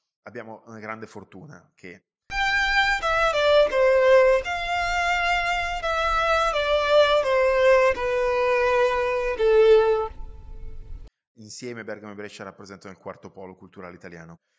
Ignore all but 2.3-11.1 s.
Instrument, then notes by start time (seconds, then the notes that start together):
violin
2.30 G5
3.02 E5
3.32 D5
3.71 C5
4.44 F5
5.82 E5
6.53 D5
7.23 C5
7.95 B4
9.37 A4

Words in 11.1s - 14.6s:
insieme Bergamo e Brescia rappresentano il quarto polo culturale italiano